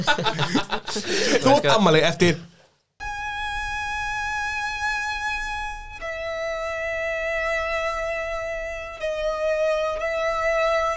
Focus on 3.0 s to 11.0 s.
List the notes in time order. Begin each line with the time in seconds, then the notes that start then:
3.00 G#5
6.00 E5
9.00 D#5
9.99 E5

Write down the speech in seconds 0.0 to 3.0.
Þú ert ammæli eftir